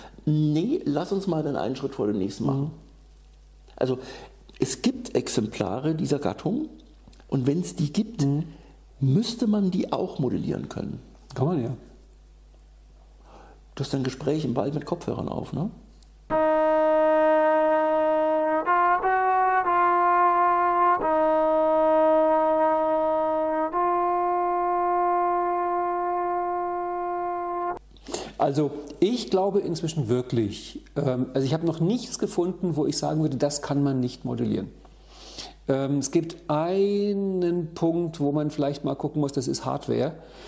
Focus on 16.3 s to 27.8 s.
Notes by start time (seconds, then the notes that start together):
16.30 D#4
18.65 F4
19.02 F#4
19.65 F4
21.01 D#4
23.71 F4